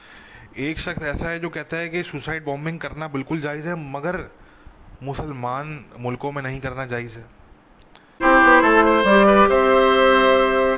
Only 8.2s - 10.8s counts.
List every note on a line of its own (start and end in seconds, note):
8.20 8.43 C4
8.20 9.03 E4
8.20 8.62 G4
8.20 9.05 C5
8.43 8.61 B3
8.61 9.03 A3
8.61 8.84 A4
8.85 9.26 C5
9.03 9.46 G3
9.03 9.48 D5
9.10 10.78 G4
9.26 9.48 B4
9.48 10.78 C4
9.48 10.78 C5
9.48 10.78 E5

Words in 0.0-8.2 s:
एक शख्स ऐसा है जो कहता है कि सुसाइड बॉम्बिंग करना बिल्कुल जायज़ है मगर मुसलमान मुल्कों में नहीं करना जायज़ है।